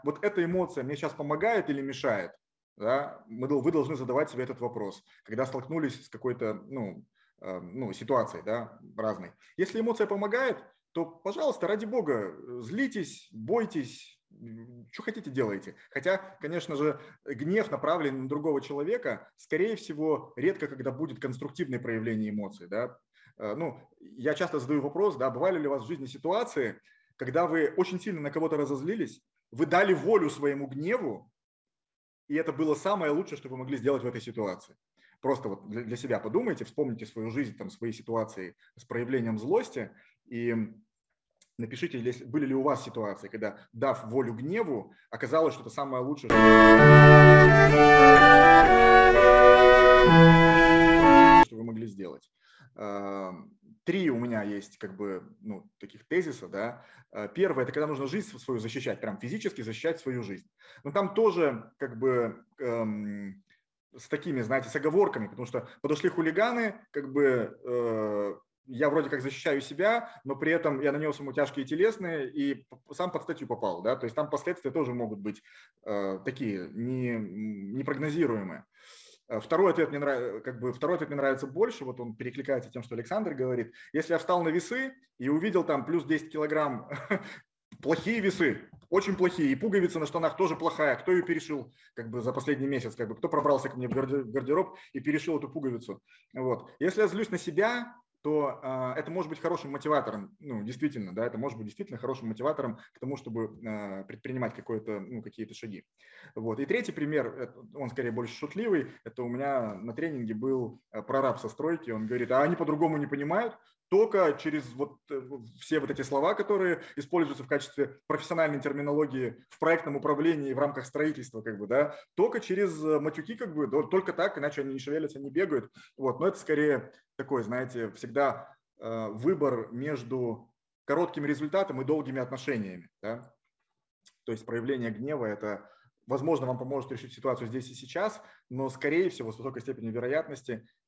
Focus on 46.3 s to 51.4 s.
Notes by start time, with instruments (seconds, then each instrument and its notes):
46.30 double bass A3, cello E4, oboe A4, flute C#5
46.76 double bass D3, cello F#4, flute D5
47.47 cello G4, flute E5
47.69 double bass D4, cello A4, oboe D5, flute F#5
47.94 double bass C#4
48.19 double bass B3, cello D4, flute G5
48.41 cello E4
48.65 double bass A#3, cello F#4, oboe C#5, flute F#5
49.13 double bass B3, oboe B4, flute D5
49.56 flute D#5
50.06 double bass E3, cello E4, flute G#5
50.53 double bass E4
51.00 double bass C#4, oboe C#5, flute A5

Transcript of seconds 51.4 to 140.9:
что вы могли сделать. Эм, три у меня есть как бы ну, таких тезиса. Да. Э, первое– это когда нужно жизнь свою защищать, прям физически защищать свою жизнь. Но там тоже как бы эм, с такими, знаете, с оговорками, потому что подошли хулиганы, как бы э, я вроде как защищаю себя, но при этом я нанес ему тяжкие телесные и сам под статью попал, да, то есть там последствия тоже могут быть э, такие не, непрогнозируемые. Э, второй ответ, мне нравится, как бы, второй ответ мне нравится больше, вот он перекликается тем, что Александр говорит. Если я встал на весы и увидел там плюс 10 килограмм плохие весы, очень плохие, и пуговица на штанах тоже плохая. Кто ее перешил как бы за последний месяц, как бы, кто пробрался ко мне в гардероб и перешил эту пуговицу. Вот. Если я злюсь на себя, то э, это может быть хорошим мотиватором, ну, действительно, да, это может быть действительно хорошим мотиватором к тому, чтобы э, предпринимать какое-то, ну, какие-то шаги. Вот. И третий пример, он скорее больше шутливый, это у меня на тренинге был э, прораб со стройки, он говорит, а они по-другому не понимают, только через вот э, все вот эти слова, которые используются в качестве профессиональной терминологии в проектном управлении в рамках строительства, как бы, да, только через э, матюки, как бы, только так, иначе они не шевелятся, не бегают. Вот, но это скорее такой, знаете, всегда э, выбор между коротким результатом и долгими отношениями, да. То есть проявление гнева– это возможно, вам поможет решить ситуацию здесь и сейчас, но, скорее всего, с высокой степенью вероятности